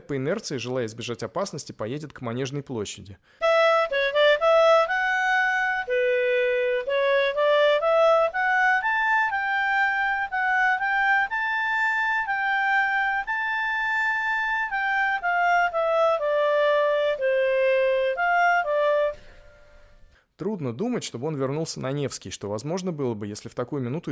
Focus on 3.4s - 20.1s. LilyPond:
\new Staff \with { instrumentName = "clarinet" } { \time 4/4 \tempo 4 = 122 e''4 cis''8 d''8 e''4 fis''4~ | fis''4 b'2 cis''4 | d''4 e''4 fis''4 a''4 | g''2 fis''4 g''4 |
a''2 g''2 | a''2. g''4 | f''4 e''4 d''2 | c''2 f''4 d''4 | }